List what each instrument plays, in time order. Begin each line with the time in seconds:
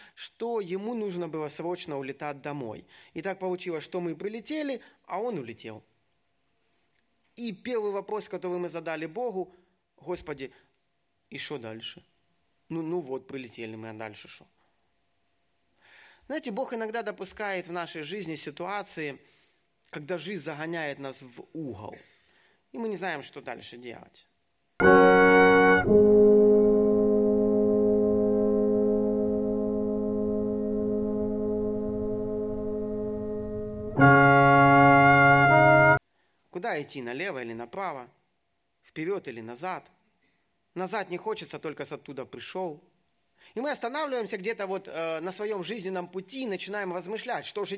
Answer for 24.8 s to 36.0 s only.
24.80 tuba F#3, trombone C#4, horn A#4, trumpet F#5
25.81 tuba G#3, trombone C4, horn G#4, trumpet D#5
33.97 tuba C#3, trombone C#4, trumpet F5
35.48 trombone D#4